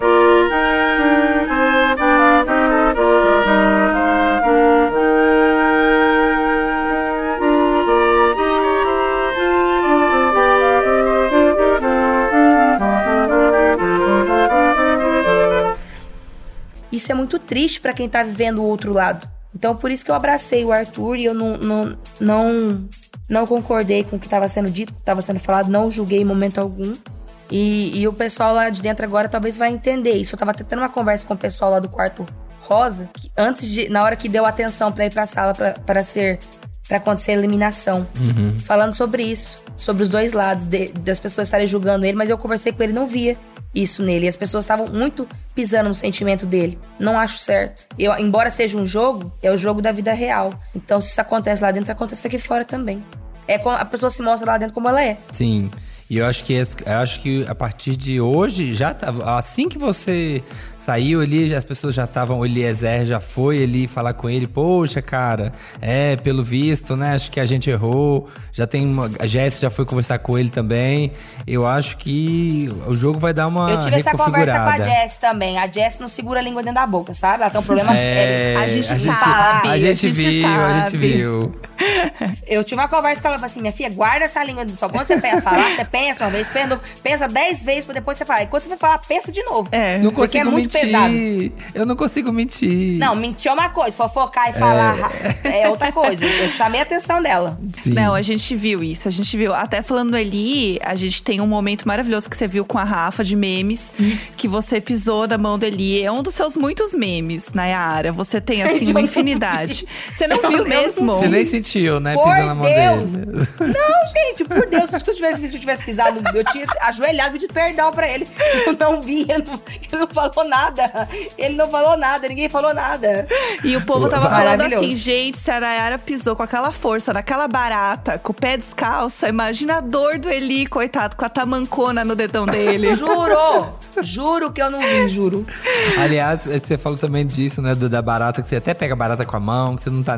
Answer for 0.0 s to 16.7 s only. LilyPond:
<<
  \new Staff \with { instrumentName = "flute" } { \time 4/4 \tempo 4 = 122 d''4 g''2 gis''4 | g''8 f''8 dis''4 d''4 dis''4 | f''2 g''2~ | g''2~ g''8 gis''8 ais''4~ |
ais''2. a''4~ | a''4 g''8 f''8 dis''4 d''4 | c''4 f''4 dis''4 d''4 | c''4 f''4 dis''4 d''4 | }
  \new Staff \with { instrumentName = "oboe" } { \time 4/4 ais'2. c''4 | d''4 g'8 a'8 ais'2 | c''4 ais'2.~ | ais'1 |
d''4 dis''8 cis''8 c''2 | d''2~ d''8 c''4 ais'8 | a'2 g'4 f'8 g'8 | a'8 ais'8 c''8 d''4 c''4 b'16 a'16 | }
  \new Staff \with { instrumentName = "clarinet" } { \time 4/4 f'4 dis'2. | d'4 dis'4 f'4 dis'4~ | dis'4 d'4 dis'2~ | dis'2. f'4~ |
f'4 g'2 f'4~ | f'4 g'2 f'8 g'8 | c'4 d'8 c'8 ais8 c'8 d'8 dis'8 | f'4. d'8 dis'8 e'8 a'4 | }
  \new Staff \with { instrumentName = "bassoon" } { \time 4/4 ais4 dis'4 d'4 c'4 | b4 c'4 ais8 gis8 g4 | gis4 ais4 dis2~ | dis2 dis'4 d'4 |
ais4 dis'4 e'4 f'4 | d'8 c'8 b4 c'4 d'8 dis'8 | f'4 d'4 g8 a8 ais4 | f8 g8 a8 b8 c'4 f4 | }
>>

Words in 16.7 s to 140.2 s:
Isso é muito triste para quem tá vivendo o outro lado. Então por isso que eu abracei o Arthur e eu não não não, não concordei com o que estava sendo dito, o que estava sendo falado, não julguei em momento algum. E, e o pessoal lá de dentro agora talvez vai entender isso. Eu tava até tendo uma conversa com o pessoal lá do quarto rosa, que antes de, na hora que deu atenção para ir pra sala para ser para acontecer a eliminação, falando sobre isso, sobre os dois lados de- das pessoas estarem julgando ele, mas eu conversei com ele e não via isso nele. E as pessoas estavam muito pisando no sentimento dele. Não acho certo. Eu, embora seja um jogo, é o jogo da vida real. Então, se isso acontece lá dentro, acontece aqui fora também. É a pessoa se mostra lá dentro como ela é. Sim. E eu acho que eu acho que a partir de hoje já tá, assim que você saiu ali, as pessoas já estavam, o Eliezer já foi ali falar com ele, poxa, cara, é, pelo visto, né? Acho que a gente errou. Já tem uma, a Jess já foi conversar com ele também. Eu acho que o jogo vai dar uma Eu tive essa conversa com a reconfigurada. Jess também. A Jess não segura a língua dentro da boca, sabe? Ela tem um problema É, sério. A gente a gente, sabe, a a gente gente viu, a gente sabe. viu. Eu tive uma conversa com ela, falou assim, minha filha, guarda essa língua só quando você pensa falar, você pensa uma vez, pensa, pensa dez vezes pra depois você falar. E quando você for falar, pensa de novo. É. Não Porque consigo é muito. Pesado. Eu não consigo mentir. Não, mentir é uma coisa, fofocar e falar é, outra coisa. Eu chamei a atenção dela. Sim. Não, a gente viu isso, a gente viu. Até falando do Eli, a gente tem um momento maravilhoso que você viu com a Rafa de memes, que você pisou na mão do Eli. É um dos seus muitos memes, Nayara. Você tem, assim, uma infinidade. Você não Eu viu não mesmo? Você nem sentiu, né? Por pisando na mão Deus! dele. Não, gente, por Deus, se eu tivesse visto que eu tivesse pisado, eu tinha ajoelhado e pedido perdão pra ele. Eu não vi, ele não, ele não falou nada. Ele não falou nada, ninguém falou nada. E o povo tava falando assim, gente, se a Nayara pisou com aquela força naquela barata, com o pé descalço, imagina a dor do Eli, coitado, com a tamancona no dedão dele. Juro! Juro que eu não vi, juro. Aliás, você falou também disso, né? da barata, que você até pega a barata com a mão, que você não tá